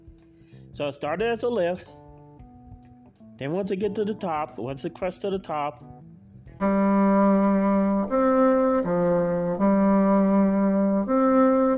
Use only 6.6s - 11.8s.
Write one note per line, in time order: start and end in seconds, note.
6.60 8.06 G3
8.08 8.83 C4
8.84 9.58 F3
9.58 11.06 G3
11.06 11.78 C4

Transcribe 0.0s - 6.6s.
So it started as a lift. Then once it get to the top, once it crest to the top,